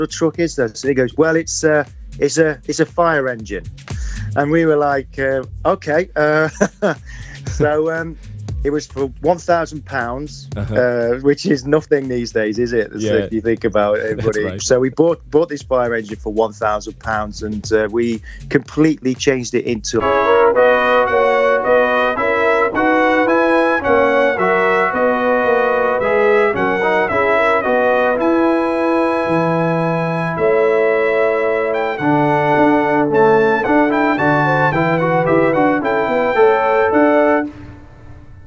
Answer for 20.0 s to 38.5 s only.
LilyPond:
<<
  \new Staff \with { instrumentName = "trumpet" } { \time 4/4 \tempo 4 = 110 cis''4 dis''4 fis''4 dis''4 | e''4 fis''4 gis''4 fis''4 | e''4 dis''2 e''4 | fis''4 e''4 dis''4 gis''4~ |
gis''2. e''4~ | e''4. g''8 fis''2 | a''4 fis''8 g''8 a''4 g''8 fis''8 | e''8 fis''8 g''2 fis''4 | }
  \new Staff \with { instrumentName = "horn" } { \time 4/4 gis'8 ais'8 b'4 cis''4 b'4 | ais'4 b'2 cis''4 | ais'4 b'2. | ais'4 gis'8 ais'8 b'2~ |
b'2. cis''4~ | cis''2 a'2~ | a'2 d''8 c''8 b'4~ | b'4 a'8 b'8 cis''4 d''4 | }
  \new Staff \with { instrumentName = "trombone" } { \time 4/4 e'4 fis'2. | e'4 fis'4 e'4 cis'4 | fis'2. gis'4 | cis'8 dis'8 e'4 fis'4 e'4~ |
e'1~ | e'2 d'2 | a4 d'8 e'8 fis'4 e'8 fis'8 | g'8 fis'8 e'4 a'2 | }
  \new Staff \with { instrumentName = "tuba" } { \time 4/4 cis'4 b4 ais4 b4 | cis'4 dis'4 e'4 ais4 | fis4 b4 ais4 gis4 | fis4 cis'4 b4 e'4~ |
e'4 e2 a4~ | a2 d4 d'4 | cis'4 d'4 d4 e4 | e'8 d'8 cis'8 b8 a4 d'4 | }
>>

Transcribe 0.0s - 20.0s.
of truck is that?" And he goes, "Well, it's uh, it's a it's a fire engine." and we were like, uh, okay. Uh, so um, it was for one thousand pounds, Uh-huh. uh, which is nothing these days, is it? So Yeah. if you think about it, right. So we bought bought this fire engine for one thousand pounds, and uh, we completely changed it into